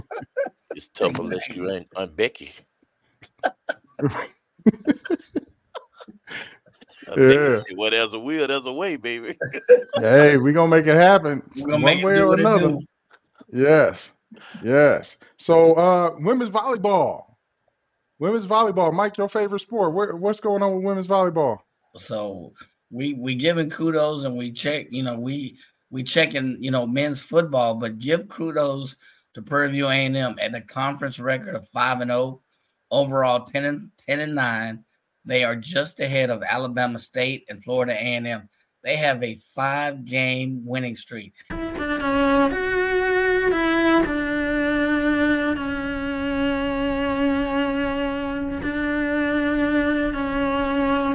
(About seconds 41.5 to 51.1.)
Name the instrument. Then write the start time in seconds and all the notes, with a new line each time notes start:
cello
41.50 E4
41.78 D4
42.00 C#4
42.51 F#4
43.51 E4
44.06 D4
45.56 C#4
48.62 D4
50.13 C#4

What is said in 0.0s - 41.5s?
It's tough unless you ain't Aunt Becky. Becky Yeah. said, Well, there's a will, there's a way, baby. hey, we gonna make it happen one make way do or another. Yes, yes. So uh, women's volleyball. Women's volleyball, Mike, your favorite sport. Where, what's going on with women's volleyball? So we we giving kudos and we check, you know, we we checking, you know, men's football, but give kudos to Prairie View A&M at the conference record of 5 and 0, overall 10 and 10 and 9. They are just ahead of Alabama State and Florida A&M. They have a 5-game winning streak